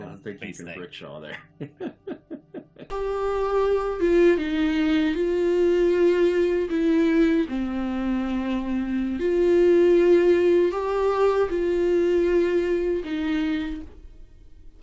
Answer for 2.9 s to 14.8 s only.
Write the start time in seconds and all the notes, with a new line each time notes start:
2.90 G4
4.00 F4
4.38 D#4
5.14 F4
6.69 E4
7.48 C4
9.19 F4
10.71 G4
11.49 F4
13.04 D#4